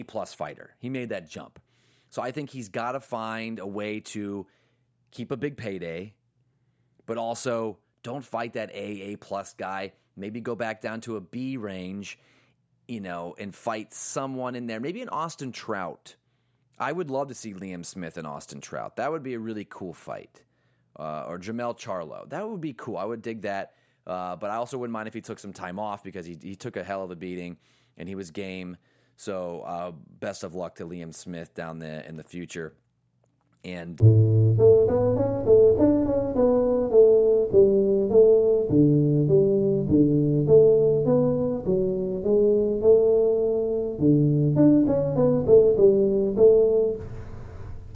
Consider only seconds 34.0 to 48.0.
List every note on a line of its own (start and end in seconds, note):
34.00 34.58 A2
34.58 34.87 A3
34.87 35.15 B3
35.15 35.45 C#4
35.45 35.75 A3
35.78 36.05 D4
36.05 36.34 C#4
36.35 36.90 B3
36.90 37.49 A3
37.52 38.09 G3
38.09 38.68 A3
38.69 39.28 D3
39.28 39.87 G3
39.88 40.47 D3
40.47 41.05 A3
41.05 41.64 B3
41.66 42.23 F#3
42.23 42.81 G#3
42.81 43.98 A3
43.99 44.55 D3
44.55 44.85 D4
44.86 45.15 C#4
45.15 45.45 B3
45.46 45.76 A3
45.76 46.35 G3
46.36 46.95 A3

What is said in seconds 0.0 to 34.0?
plus fighter. He made that jump. So I think he's got to find a way to keep a big payday, but also don't fight that A, A plus guy. Maybe go back down to a B range, you know, and fight someone in there. Maybe an Austin Trout. I would love to see Liam Smith and Austin Trout. That would be a really cool fight. Uh, or Jermell Charlo. That would be cool. I would dig that. Uh, but I also wouldn't mind if he took some time off because he, he took a hell of a beating and he was game. So uh, best of luck to Liam Smith down there in the future. And